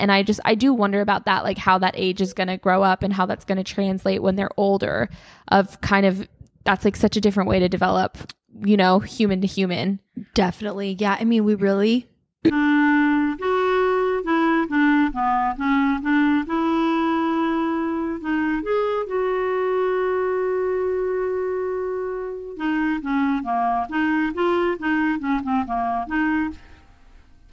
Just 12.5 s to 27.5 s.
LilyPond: \new Staff \with { instrumentName = "clarinet" } { \time 4/4 \tempo 4 = 137 d'2 fis'2 | e'4 d'4 b4 cis'4 | d'4 e'2.~ | e'4 dis'4 gis'4 fis'4~ |
fis'1~ | fis'2. dis'4 | cis'4 ais4 dis'4 f'4 | dis'4 cis'8 c'8 ais4 dis'4 | }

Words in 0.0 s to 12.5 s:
And i just i do wonder about that like how that age is going to grow up and how that's going to translate when they're older of kind of that's like such a different way to develop you know human to human. Definitely. Yeah. I mean, we really